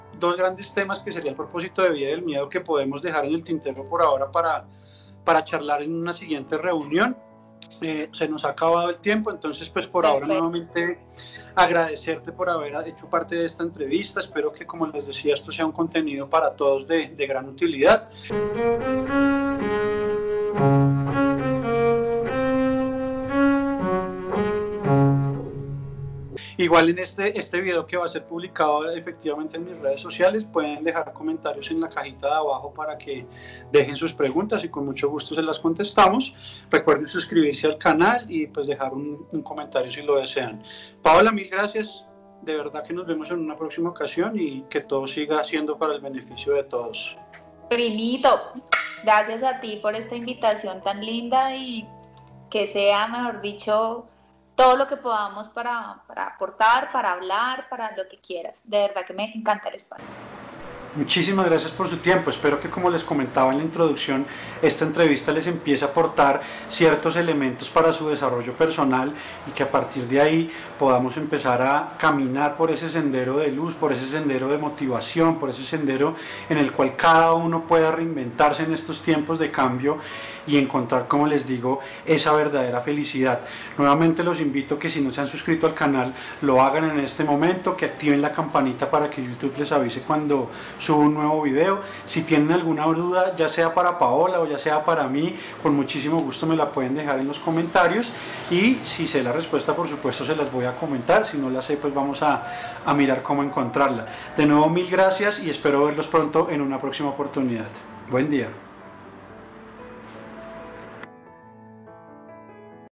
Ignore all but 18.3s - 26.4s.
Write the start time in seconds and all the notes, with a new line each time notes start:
18.30 G#3
18.55 A#3
18.81 C4
19.08 C#4
19.60 G#3
20.58 C#3
21.12 C#4
21.39 C4
21.62 A#3
22.28 C4
23.29 C#4
23.79 F#3
24.34 G#3
24.85 C#3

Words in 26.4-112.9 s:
Igual en este, este video que va a ser publicado efectivamente en mis redes sociales pueden dejar comentarios en la cajita de abajo para que dejen sus preguntas y con mucho gusto se las contestamos. Recuerden suscribirse al canal y pues dejar un, un comentario si lo desean. Paola, mil gracias de verdad que nos vemos en una próxima ocasión y que todo siga siendo para el beneficio de todos. Primito, gracias a ti por esta invitación tan linda y que sea, mejor dicho, todo lo que podamos para, para aportar, para hablar, para lo que quieras. De verdad que me encanta el espacio. Muchísimas gracias por su tiempo. Espero que como les comentaba en la introducción, esta entrevista les empiece a aportar ciertos elementos para su desarrollo personal y que a partir de ahí podamos empezar a caminar por ese sendero de luz, por ese sendero de motivación, por ese sendero en el cual cada uno pueda reinventarse en estos tiempos de cambio y encontrar, como les digo, esa verdadera felicidad. Nuevamente los invito que si no se han suscrito al canal, lo hagan en este momento, que activen la campanita para que YouTube les avise cuando subo un nuevo video. Si tienen alguna duda, ya sea para Paola o ya sea para mí, con muchísimo gusto me la pueden dejar en los comentarios y si sé la respuesta, por supuesto, se las voy a comentar. Si no la sé, pues vamos a, a mirar cómo encontrarla. De nuevo, mil gracias y espero verlos pronto en una próxima oportunidad. Buen día.